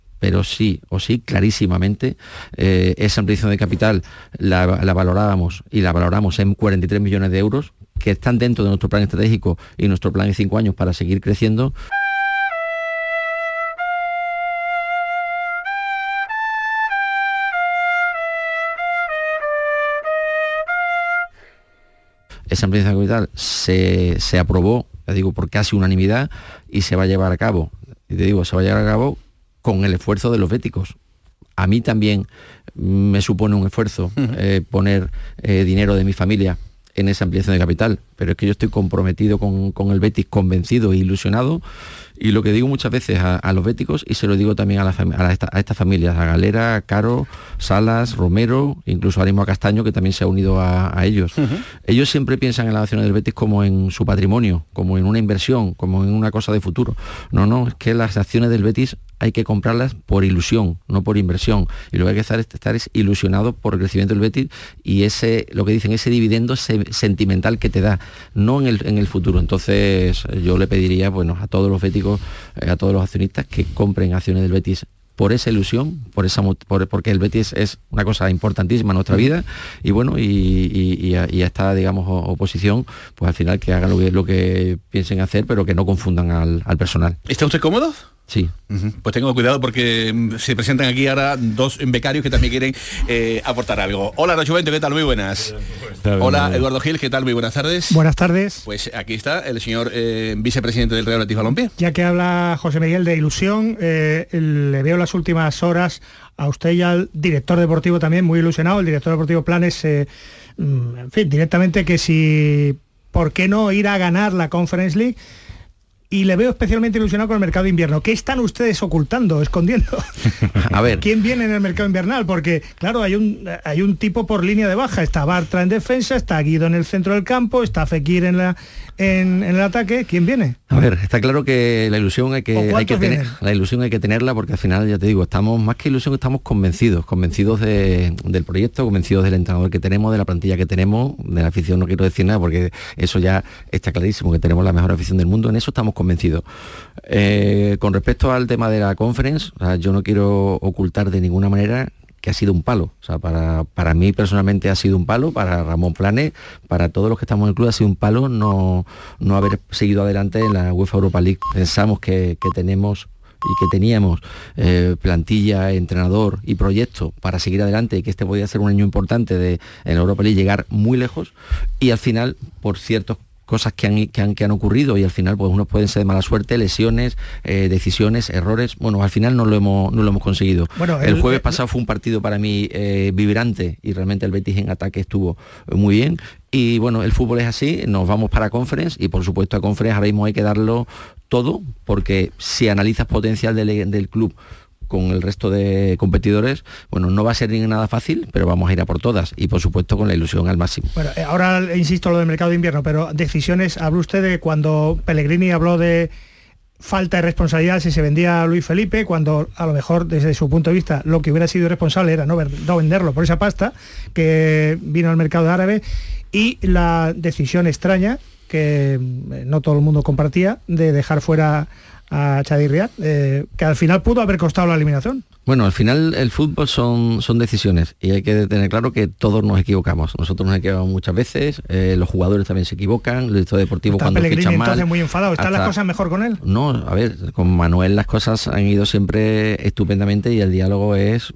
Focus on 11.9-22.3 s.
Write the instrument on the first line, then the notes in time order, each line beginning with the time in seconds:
trumpet
11.90 G5
12.50 E5
13.77 F5
15.64 G5
16.28 A5
16.89 G5
17.52 F5
18.14 E5
18.77 F5
19.08 D#5
19.40 D5
20.03 D#5
20.67 F5